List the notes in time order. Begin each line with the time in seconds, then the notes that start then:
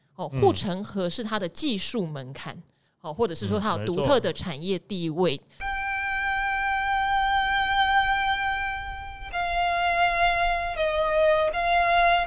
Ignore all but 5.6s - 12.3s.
5.60 G5
9.32 F5
10.76 D#5
11.53 F5